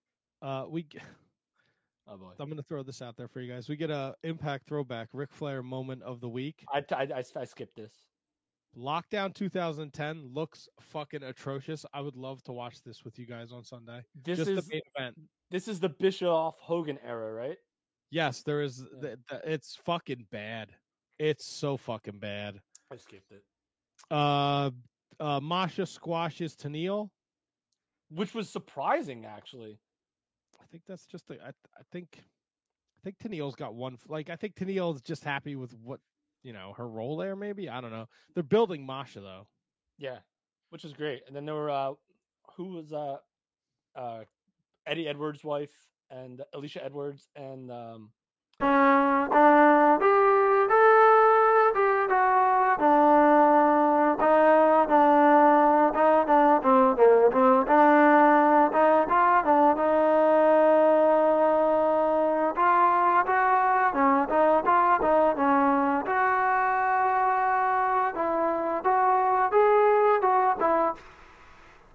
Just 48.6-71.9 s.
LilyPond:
\new Staff \with { instrumentName = "trombone" } { \time 4/4 \tempo 4 = 86 cis'4 d'4 g'4 a'4~ | a'8 g'8 fis'4 d'2 | dis'4 d'4. dis'8 d'8 c'8 | ais8 c'8 d'4. dis'8 f'8 d'8 |
dis'1 | f'4 fis'4 cis'8 dis'8 f'8 dis'8 | cis'4 fis'2. | e'4 fis'4 gis'4 fis'8 e'8 | }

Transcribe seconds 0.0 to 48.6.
Uh, we. oh boy I'm going to throw this out there for you guys. We get a Impact throwback Ric Flair moment of the week. I, I, I, I skipped this. Lockdown 2010 looks fucking atrocious. I would love to watch this with you guys on Sunday. This Just is the main event. This is the Bischoff Hogan era, right? Yes, there is. th- th- it's fucking bad. It's so fucking bad. I skipped it. Uh, uh, Masha squashes Tenille. Which was surprising, actually. I think that's just. A, I, I think. I think Tenille's got one. Like I think Tenille's just happy with what you know her role there. Maybe I don't know. They're building Masha though. Yeah, which is great. And then there were uh, who was uh, uh, Eddie Edwards' wife and Alicia Edwards and um,